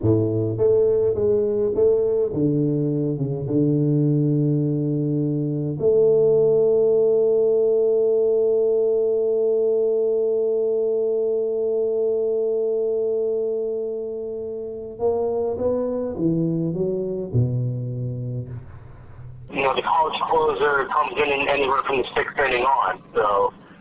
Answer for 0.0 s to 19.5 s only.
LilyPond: \new Staff \with { instrumentName = "tuba" } { \time 4/4 \tempo 4 = 104 a,4 a4 gis4 a4 | d4. cis8 d2~ | d2 a2~ | a1~ |
a1~ | a1~ | a2 ais4 b4 | e4 fis4 b,2 | }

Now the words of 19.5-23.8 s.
You know, the college closer comes in anywhere from the sixth inning on. So,